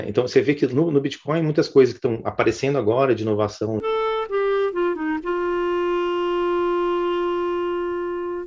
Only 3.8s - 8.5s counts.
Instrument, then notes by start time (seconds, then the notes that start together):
clarinet
3.80 A4
4.29 G4
4.72 F4
4.95 D#4
5.23 F4